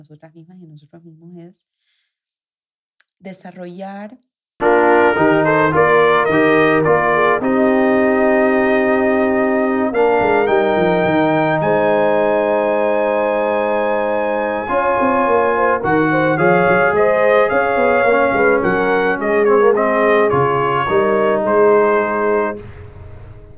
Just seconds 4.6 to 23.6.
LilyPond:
<<
  \new Staff \with { instrumentName = "trumpet" } { \time 4/4 \tempo 4 = 107 ais'4. c''8 d''4 dis''4 | d''4 dis''2.~ | dis''4. f''4 g''4.~ | g''8 gis''2.~ gis''8~ |
gis''1 | fis''4 f''4 dis''4 f''4~ | f''4 fis''4 dis''8 cis''8 dis''4 | cis''2 c''2 | }
  \new Staff \with { instrumentName = "horn" } { \time 4/4 f'4 g'8 a'8 ais'2~ | ais'8 gis'8 g'2.~ | g'4. ais'2~ ais'8~ | ais'8 c''2.~ c''8~ |
c''2 cis''4. c''8 | ais'8 c''8 cis''4 c''4 cis''4~ | cis''8 b'8 ais'4 gis'2~ | gis'4 ais'4 gis'2 | }
  \new Staff \with { instrumentName = "trombone" } { \time 4/4 d'4 dis'4 f'4 g'4 | f'4 dis'2.~ | dis'4. d'4 dis'4.~ | dis'1~ |
dis'2 f'2 | fis'4 gis'2. | cis'2~ cis'8 c'16 ais16 c'4 | f'4 dis'2. | }
  \new Staff \with { instrumentName = "tuba" } { \time 4/4 ais4 dis4 ais4 dis4 | ais4 c'2.~ | c'4. ais8 gis8 g8 f8 dis8~ | dis8 gis2.~ gis8~ |
gis2 cis'8 c'8 ais4 | dis4 f8 fis8 gis4 cis'8 b8 | ais8 gis8 fis4 gis2 | cis4 g4 gis2 | }
>>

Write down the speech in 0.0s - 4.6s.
nosotras mismas y de nosotros mismos es desarrollar